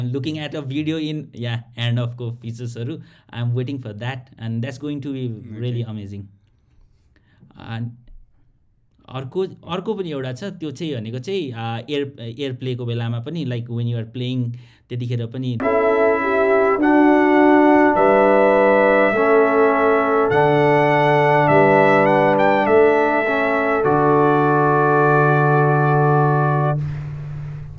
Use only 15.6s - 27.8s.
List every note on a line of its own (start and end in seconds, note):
15.60 16.76 C#4
15.60 16.79 E4
15.60 16.21 A4
15.60 16.79 E5
16.22 16.80 G4
16.76 17.94 D4
16.76 19.14 D4
16.76 17.95 F#4
16.76 17.95 F#5
17.95 19.11 G3
17.95 19.12 B4
17.95 20.30 E5
19.11 20.29 A3
19.11 20.31 C#4
19.11 21.47 A4
20.30 21.48 D3
20.30 23.25 D4
20.30 21.47 F#5
21.47 22.66 G3
21.47 22.66 B4
21.47 22.05 E5
22.05 22.35 F#5
22.38 22.66 G5
22.66 23.84 A3
22.66 26.78 A4
22.66 23.84 E5
23.27 23.83 C#4
23.83 26.78 D3
23.83 26.77 F#4
23.83 26.78 D5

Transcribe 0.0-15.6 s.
am looking at a video in yeah hand अफको फिचर्सहरू I am waiting for that and that's going to be really amazing अर्को अर्को पनि एउटा छ त्यो चाहिँ भनेको चाहिँ एयर एयर प्लेको बेलामा पनि लाइक वेन युआर प्लेइङ त्यतिखेर पनि